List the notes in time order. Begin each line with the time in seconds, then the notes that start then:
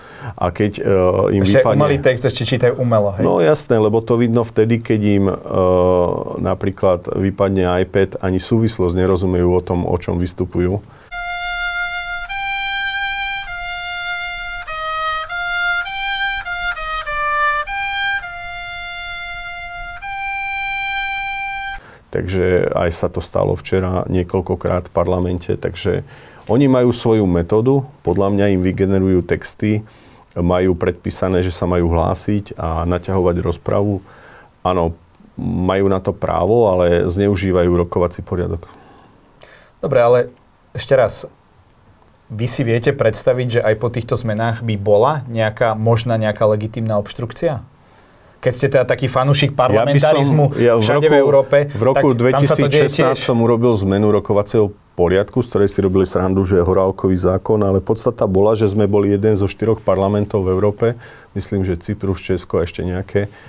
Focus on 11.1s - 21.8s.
11.11 F5
12.29 G5
13.46 F5
14.66 D#5
15.29 F5
15.84 G5
16.45 F5
16.75 D#5
17.05 D5
17.66 G5
18.22 F5
20.01 G5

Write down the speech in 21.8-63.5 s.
Takže aj sa to stalo včera niekoľkokrát v parlamente. Takže oni majú svoju metódu, podľa mňa im vygenerujú texty, majú predpísané, že sa majú hlásiť a naťahovať rozpravu. Áno, majú na to právo, ale zneužívajú rokovací poriadok. Dobre, ale ešte raz, vy si viete predstaviť, že aj po týchto zmenách by bola nejaká, možná nejaká legitimná obštrukcia? Keď ste teda taký fanúšik parlamentarizmu ja som, ja v všade roku, v Európe, V roku 2016 som urobil zmenu rokovacieho poriadku, z ktorej si robili srandu, že je horálkový zákon, ale podstata bola, že sme boli jeden zo štyroch parlamentov v Európe, myslím, že Cyprus, Česko a ešte nejaké,